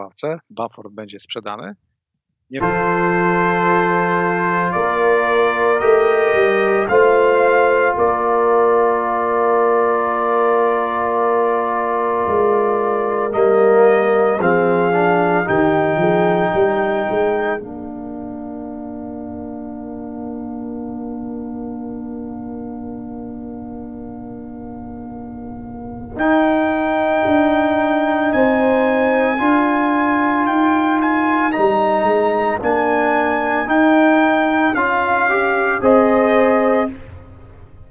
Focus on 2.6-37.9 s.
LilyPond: <<
  \new Staff \with { instrumentName = "trumpet" } { \time 4/4 \tempo 4 = 56 c''2 d''4 dis''4 | f''4 d''2.~ | d''2 dis''4 f''4 | g''2 f''2~ |
f''1~ | f''2 g''2 | gis''2 g''8 gis''8 ais''4 | gis''4 g''4 f''4 dis''4 | }
  \new Staff \with { instrumentName = "horn" } { \time 4/4 a'2 ais'2 | c''4 ais'2.~ | ais'2. gis'4 | g'8 gis'8 ais'2.~ |
ais'1~ | ais'1 | c''4 ais'2.~ | ais'2. c''4 | }
  \new Staff \with { instrumentName = "trombone" } { \time 4/4 f'2. g'4 | f'1~ | f'2 ais4 c'8 d'8 | dis'2 d'2~ |
d'1~ | d'2 dis'2~ | dis'4 f'2 dis'4 | d'4 dis'4 f'8 g'8 gis'4 | }
  \new Staff \with { instrumentName = "tuba" } { \time 4/4 f2 ais4 a8 g8 | a4 ais2.~ | ais4 gis4 g4 f4 | dis8 f8 g8 gis8 ais2~ |
ais1~ | ais2 dis'4 d'4 | c'4 d'4 dis'4 g8 gis8 | ais4 dis'4 cis'4 c'4 | }
>>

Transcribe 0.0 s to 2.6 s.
ławce, Bufford będzie sprzedany. Nie